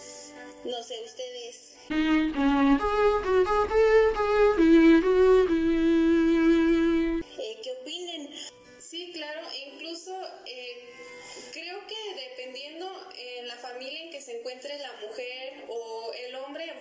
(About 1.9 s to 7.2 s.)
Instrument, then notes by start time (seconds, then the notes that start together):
viola
1.90 D#4
2.34 C#4
2.79 G#4
3.23 F#4
3.45 G#4
3.70 A4
4.14 G#4
4.57 E4
5.02 F#4
5.47 E4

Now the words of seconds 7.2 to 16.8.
eh, ¿qué opinen? Sí, claro, incluso eh, creo que dependiendo en la familia en que se encuentre la mujer o el hombre